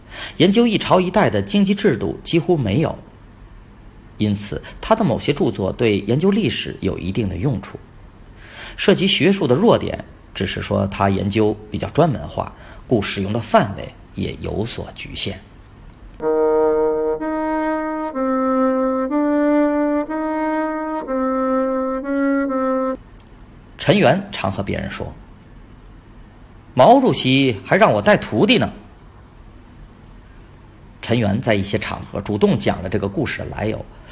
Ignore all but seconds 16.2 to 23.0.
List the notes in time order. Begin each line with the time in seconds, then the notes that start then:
16.20 D#3
17.19 D#4
18.13 C4
19.09 D4
20.08 D#4
21.06 C4
22.02 C#4
22.47 C4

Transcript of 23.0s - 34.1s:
陈元常和别人说：“毛主席还让我带徒弟呢。”陈元在一些场合主动讲了这个故事的来由，